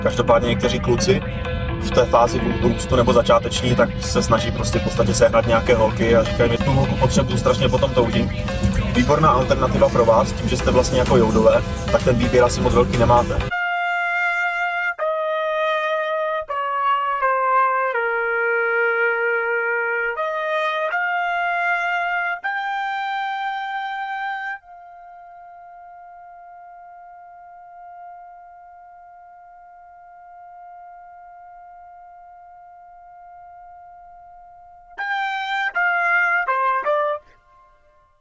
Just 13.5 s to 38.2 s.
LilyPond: \new Staff \with { instrumentName = "trumpet" } { \time 4/4 \tempo 4 = 81 f''2 dis''2 | cis''4 c''4 ais'2~ | ais'4 dis''4 f''2 | g''2. f''4~ |
f''1~ | f''1~ | f''1~ | f''4 g''4 f''4 c''8 d''8 | }